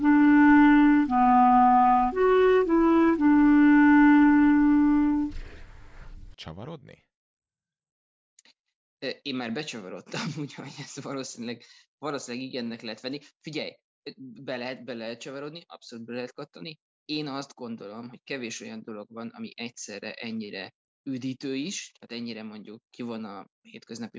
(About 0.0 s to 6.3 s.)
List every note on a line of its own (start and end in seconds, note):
0.00 1.06 D4
1.06 2.12 B3
2.12 2.64 F#4
2.64 3.17 E4
3.17 5.31 D4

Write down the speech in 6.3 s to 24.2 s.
csavarodni? Én már becsavarodtam, úgyhogy ez valószínűleg, valószínűleg igennek lehet venni. Figyelj, be lehet, be lehet csavarodni, abszolút be lehet kattani. Én azt gondolom, hogy kevés olyan dolog van, ami egyszerre ennyire üdítő is, tehát ennyire mondjuk ki van a hétköznapi